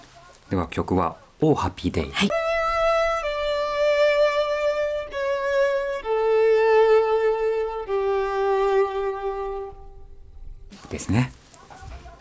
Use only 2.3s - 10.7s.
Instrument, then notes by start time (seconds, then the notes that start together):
violin
2.30 E5
3.22 D5
5.12 C#5
6.02 A4
7.86 G4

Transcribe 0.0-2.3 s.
では曲は「オーハッピーデイ」